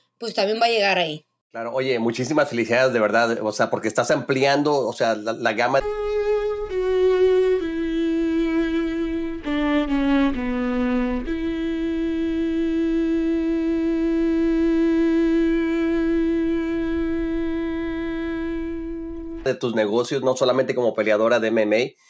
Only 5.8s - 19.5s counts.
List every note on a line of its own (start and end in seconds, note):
5.80 6.70 G#4
6.70 7.60 F#4
7.60 9.42 E4
9.44 9.88 D4
9.88 10.33 C#4
10.34 11.25 B3
11.26 19.44 E4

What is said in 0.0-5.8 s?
pues también va a llegar ahí. Claro, oye, muchísimas felicidades de verdad, o sea, porque estás ampliando, o sea, la, gama